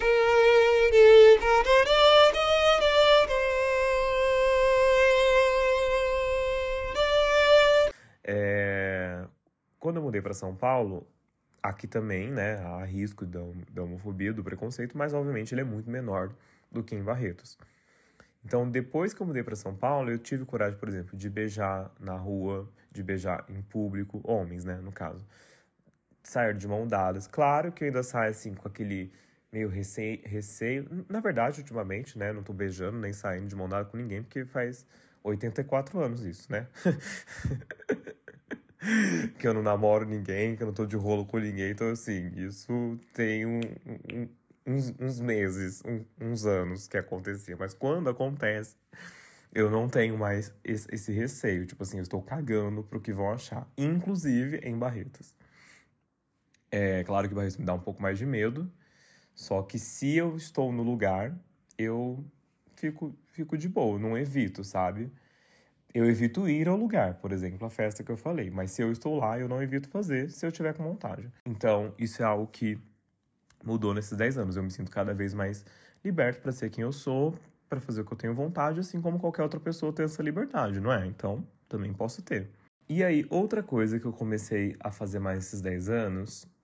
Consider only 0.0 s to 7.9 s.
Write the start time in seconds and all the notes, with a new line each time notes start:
0.00 A#4
0.91 A4
1.40 A#4
1.64 C5
1.85 D5
2.34 D#5
2.80 D5
3.27 C5
6.95 D5